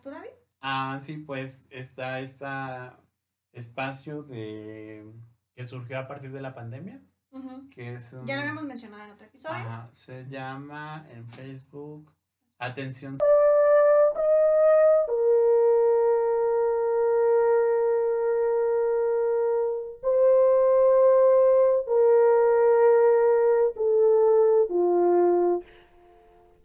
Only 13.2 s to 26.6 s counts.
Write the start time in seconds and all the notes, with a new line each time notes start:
13.20 D5
14.15 D#5
15.07 A#4
20.03 C5
21.86 A#4
23.76 A4
24.69 F4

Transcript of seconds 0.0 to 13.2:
tú, David? Ah, sí, pues está este espacio de que surgió a partir de la pandemia. Que es ya lo habíamos mencionado en otro episodio. se llama en Facebook Atención